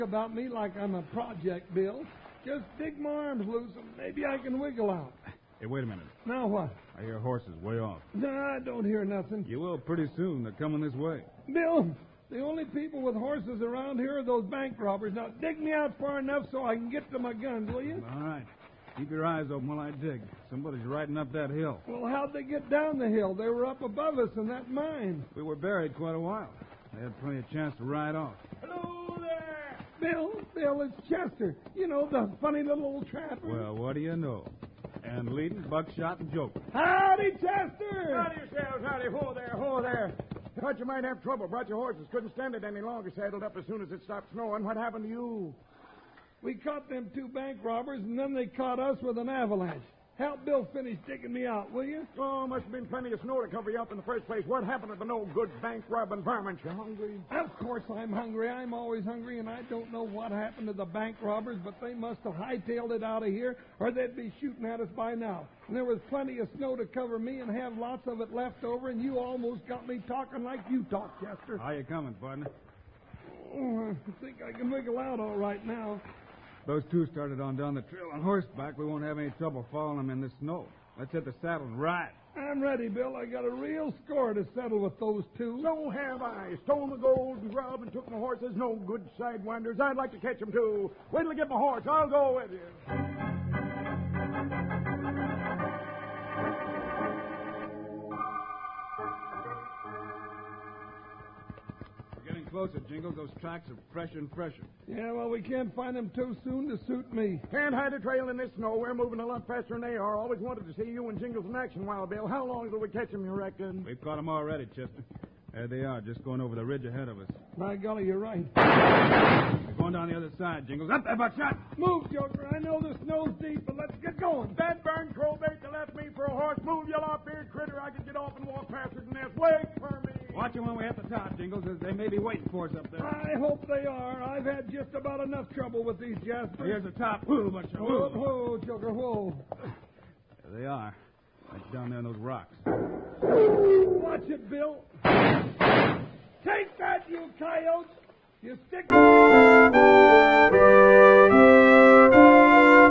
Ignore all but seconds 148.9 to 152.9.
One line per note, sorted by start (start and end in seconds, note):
148.90 149.31 D4
148.90 149.30 F4
148.90 149.70 A4
148.90 149.71 F5
149.31 149.70 C4
149.31 149.72 E4
149.70 150.08 B3
149.70 150.51 D4
149.70 150.10 G4
149.70 150.52 G5
150.08 150.48 A3
150.08 150.49 A4
150.49 151.31 G3
150.49 152.11 G4
150.49 151.29 B4
150.49 151.30 D5
151.30 152.11 C4
151.30 152.51 C5
151.30 152.10 E5
152.11 152.90 D4
152.11 152.90 F4
152.11 152.90 F5
152.51 152.90 B4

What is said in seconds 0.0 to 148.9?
about me like I'm a project, Bill. Just dig my arms loose and maybe I can wiggle out. Hey, wait a minute. Now what? I hear horses way off. Nah, I don't hear nothing. You will pretty soon. They're coming this way. Bill, the only people with horses around here are those bank robbers. Now, dig me out far enough so I can get to my guns, will you? All right. Keep your eyes open while I dig. Somebody's riding up that hill. Well, how'd they get down the hill? They were up above us in that mine. We were buried quite a while. They had plenty of chance to ride off. Hello there! Bill, Bill, it's Chester. You know, the funny little old trapper. Well, what do you know? And leading, buckshot, and joke. Howdy, Chester! Howdy yourselves, howdy. Whoa there, whoa there. Thought you might have trouble. Brought your horses. Couldn't stand it any longer. Saddled up as soon as it stopped snowing. What happened to you? We caught them two bank robbers, and then they caught us with an avalanche. Help Bill finish digging me out, will you? Oh, must have been plenty of snow to cover you up in the first place. What happened to the no good bank robbing varmint? You hungry? Of course I'm hungry. I'm always hungry, and I don't know what happened to the bank robbers, but they must have hightailed it out of here, or they'd be shooting at us by now. And there was plenty of snow to cover me and have lots of it left over, and you almost got me talking like you talk, Chester. How you coming, partner? Oh, I think I can wiggle out all right now. Those two started on down the trail on horseback. We won't have any trouble following them in the snow. Let's hit the saddle and ride. I'm ready, Bill. I got a real score to settle with those two. So have I. Stole the gold and grub and took my horses. No good sidewinders. I'd like to catch 'em too. Wait till I get my horse. I'll go with you. Closer, Jingles. Those tracks are fresher and fresher. Yeah, well, we can't find them too soon to suit me. Can't hide a trail in this snow. We're moving a lot faster than they are. Always wanted to see you and Jingles in action, Wild Bill. How long till we catch 'em, you reckon? We've caught 'em already, Chester. There they are, just going over the ridge ahead of us. By golly, you're right. They're going down the other side, Jingles. Up there, Buckshot! Move, Joker. I know the snow's deep, but let's get going. That burn crow bait that left me for a horse. Move, you lop-eared critter. I can get off and walk faster than this. Wait for me. Watch 'em when we hit the top, Jingles. as They may be waiting for us up there. I hope they are. I've had just about enough trouble with these Jaspers. Here's the top. Whoa, Buckshot. Whoa, Whoa. whoa, Joker, whoa. There they are. Right down there in those rocks. Watch it, Bill. Take that, you coyotes! You stick